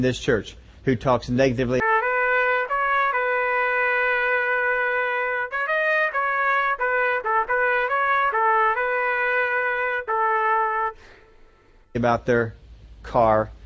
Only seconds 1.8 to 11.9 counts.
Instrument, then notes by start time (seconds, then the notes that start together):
trumpet
1.80 A4
2.01 B4
2.69 C#5
3.12 B4
5.51 C#5
5.67 D#5
6.12 C#5
6.79 B4
7.24 A4
7.48 B4
7.88 C#5
8.32 A4
8.75 B4
10.08 A4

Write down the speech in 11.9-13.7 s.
about their car